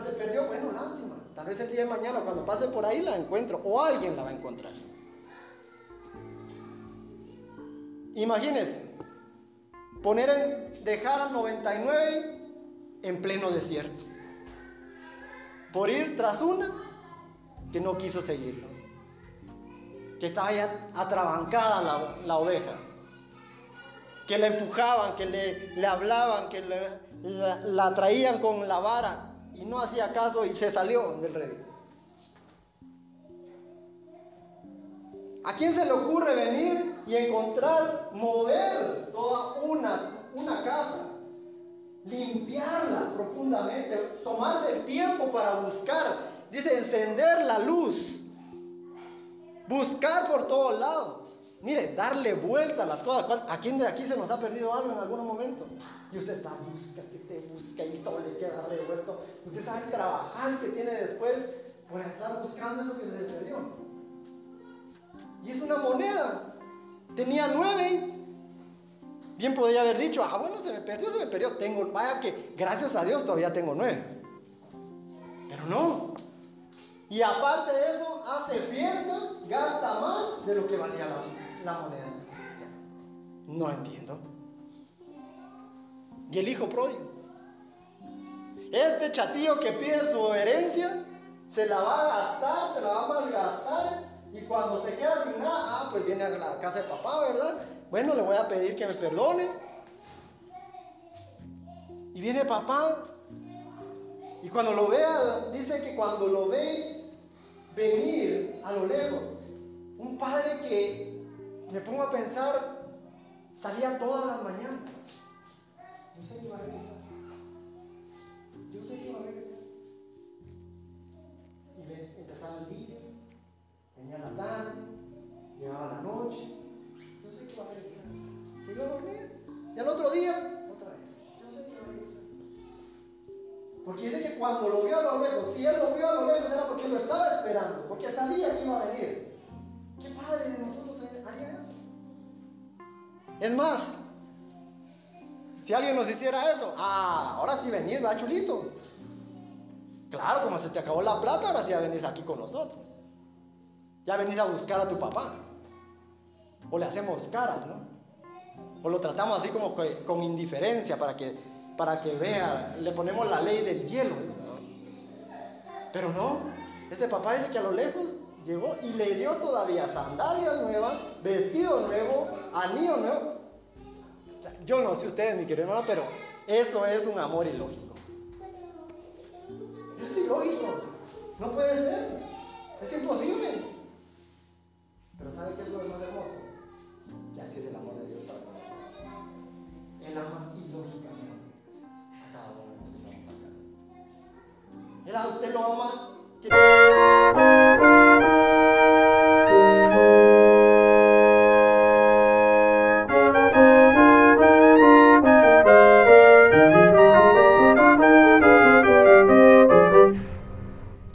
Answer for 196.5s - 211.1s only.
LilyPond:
<<
  \new Staff \with { instrumentName = "trumpet" } { \time 4/4 \tempo 4 = 141 f''4 ais''4 gis''4 f''4 | g''2. ais''4 | gis''1~ | gis''2.~ gis''8 f''8 |
g''8 gis''2 g''8 gis''8 ais''8~ | ais''8 gis''8 g''8 f''2 g''8 | gis''8 ais''2 f''8 g''4 | f''4 g''8 f''8 dis''4 d''4 | }
  \new Staff \with { instrumentName = "horn" } { \time 4/4 cis''2 c''4 ais'4~ | ais'1 | c''1~ | c''2.~ c''8 gis'8 |
ais'8 c''4 ais'2~ ais'8~ | ais'8 dis''2 d''4 dis''8~ | dis''4. d''8 dis''8 d''8 ais'8 a'8 | b'8 c''8 d''4 c''4. b'8 | }
  \new Staff \with { instrumentName = "trombone" } { \time 4/4 ais'4 f'4 dis'4 f'4 | dis'1~ | dis'1~ | dis'2.~ dis'8 cis'8~ |
cis'8 dis'4 f'4 dis'4 f'8~ | f'8 dis'4 c''4 ais'4. | gis'8 g'8 f'8 g'4 f'8 dis'4 | gis'4 g'2 gis'8 g'8 | }
  \new Staff \with { instrumentName = "tuba" } { \time 4/4 ais2 c'4 d'4 | dis'2. g4 | gis1~ | gis2.~ gis8 cis'8~ |
cis'8 c'4 d'4 dis'4 d'8~ | d'8 c'8 ais8 gis4 ais4 dis8 | f8 g8 gis8 ais8 c'8 d'8 dis'4 | d'8 c'8 b8 g8 c'4 f8 g8 | }
>>